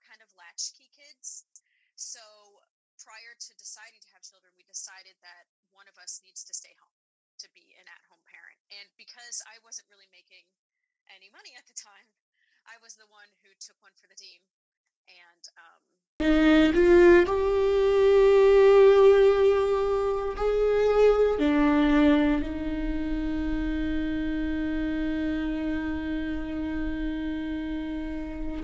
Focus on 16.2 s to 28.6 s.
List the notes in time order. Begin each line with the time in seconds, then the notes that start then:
16.20 D#4
16.74 F4
17.25 G4
20.36 G#4
21.39 D4
22.42 D#4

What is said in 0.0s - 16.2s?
kind of latchkey kids. So prior to deciding to have children, we decided that one of us needs to stay home to be an at home parent. And because I wasn't really making any money at the time, I was the one who took one for the team and um,